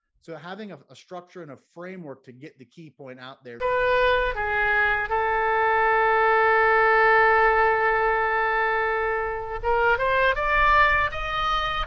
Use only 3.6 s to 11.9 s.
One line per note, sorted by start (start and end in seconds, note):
3.60 4.34 B4
4.34 5.09 G#4
5.09 9.59 A4
9.62 9.98 A#4
9.98 10.35 C5
10.35 11.10 D5
11.11 11.86 D#5